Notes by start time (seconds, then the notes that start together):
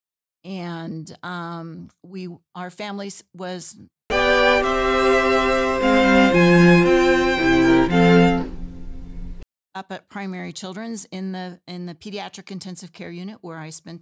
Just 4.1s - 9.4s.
4.10 B3 G4 D5 G5
4.62 C4 C5 E5
5.80 G#3 C4 F5
6.03 G3
6.30 F3 F4 G#5
6.84 C4 G5
7.39 C3 E4
7.63 A#4
7.87 F3 C4 A4 F5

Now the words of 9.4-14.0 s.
up at Primary Children's in the in the pediatric intensive care unit where I spend